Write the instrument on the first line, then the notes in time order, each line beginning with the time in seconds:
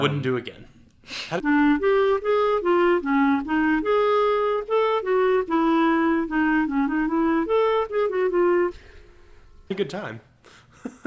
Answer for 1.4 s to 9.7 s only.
clarinet
1.40 D4
1.79 G4
2.21 G#4
2.61 F4
3.01 C#4
3.45 D#4
3.82 G#4
4.67 A4
5.02 F#4
5.47 E4
6.27 D#4
6.67 C#4
6.87 D#4
7.07 E4
7.46 A4
7.90 G#4
8.09 F#4
8.30 F4